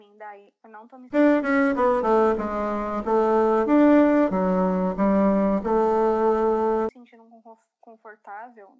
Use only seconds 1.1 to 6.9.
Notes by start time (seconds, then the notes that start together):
1.12 D4
1.42 C#4
1.75 B3
2.02 A3
2.38 G#3
3.05 A3
3.66 D4
4.30 F#3
4.96 G3
5.63 A3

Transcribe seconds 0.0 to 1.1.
mim, daí eu não tô me